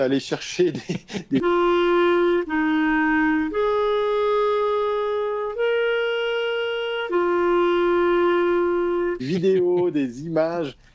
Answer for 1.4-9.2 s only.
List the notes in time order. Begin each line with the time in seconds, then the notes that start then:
1.40 F4
2.46 D#4
3.50 G#4
5.55 A#4
7.09 F4